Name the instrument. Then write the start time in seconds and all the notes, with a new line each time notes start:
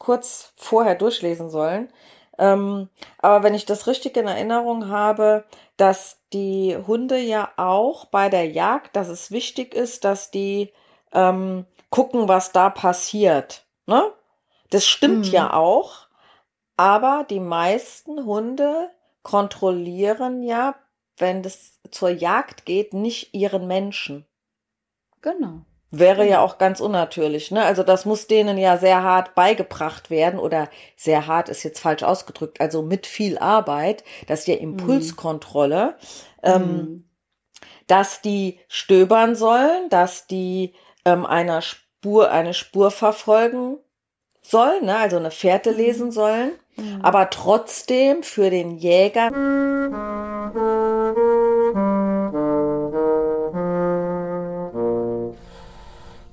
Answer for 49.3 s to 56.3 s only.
bassoon
49.30 C#4
49.90 G#3
50.54 A3
51.14 A#3
51.72 G3
52.31 D3
52.91 D#3
53.52 F3
54.71 A#2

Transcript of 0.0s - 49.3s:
kurz vorher durchlesen sollen. Ähm, aber wenn ich das richtig in Erinnerung habe, dass die Hunde ja auch bei der Jagd, dass es wichtig ist, dass die ähm, gucken, was da passiert. Ne? Das stimmt mhm. ja auch, aber die meisten Hunde kontrollieren ja, wenn es zur Jagd geht, nicht ihren Menschen. Genau. Wäre ja auch ganz unnatürlich, ne? Also das muss denen ja sehr hart beigebracht werden oder sehr hart ist jetzt falsch ausgedrückt, also mit viel Arbeit, dass ja Impulskontrolle, mhm. ähm, dass die stöbern sollen, dass die ähm, einer Spur, eine Spur verfolgen sollen, ne? also eine Fährte mhm. lesen sollen, mhm. aber trotzdem für den Jäger